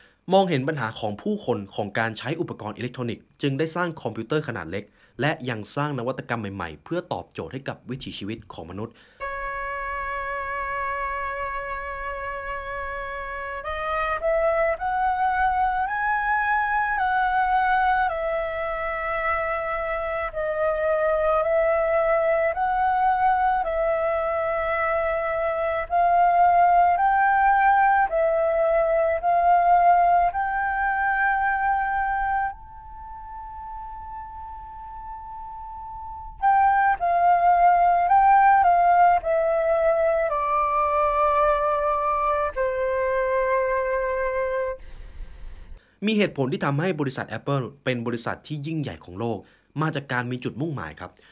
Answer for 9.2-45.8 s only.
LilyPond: \new Staff \with { instrumentName = "flute" } { \time 4/4 \tempo 4 = 54 cis''1 | dis''8 e''8 fis''4 gis''4 fis''4 | e''2 dis''4 e''4 | fis''4 e''2 f''4 |
g''4 e''4 f''4 g''4~ | g''4 a''2.~ | a''8 g''8 f''4 g''8 f''8 e''4 | d''2 c''2 | }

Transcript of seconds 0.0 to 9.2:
มองเห็นปัญหาของผู้คนของการใช้อุปกรณ์อิเล็กทรอนิกส์จึงได้สร้างคอมพิวเตอร์ขนาดเล็กและยังสร้างนวัตกรรมใหม่ๆ เพื่อตอบโจทย์ให้กับวิถีชีวิตของมนุษย์